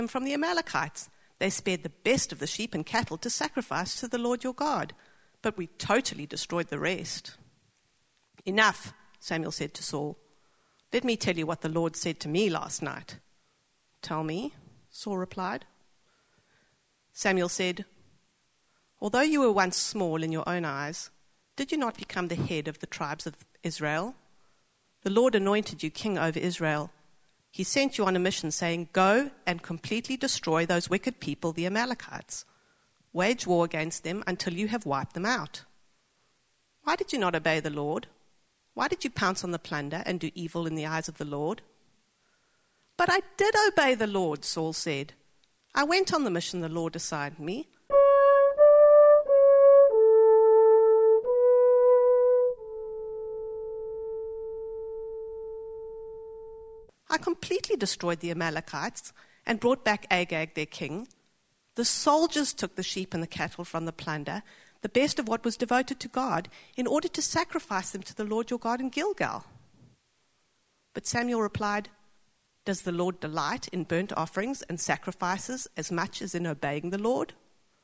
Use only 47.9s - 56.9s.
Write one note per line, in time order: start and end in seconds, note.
47.90 48.55 C#5
48.57 49.24 D5
49.25 49.90 C#5
49.90 51.23 A4
51.24 52.57 B4
52.57 56.89 A4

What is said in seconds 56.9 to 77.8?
I completely destroyed the Amalekites and brought back Agag, their king. The soldiers took the sheep and the cattle from the plunder, the best of what was devoted to God, in order to sacrifice them to the Lord your God in Gilgal. But Samuel replied, does the Lord delight in burnt offerings and sacrifices as much as in obeying the Lord?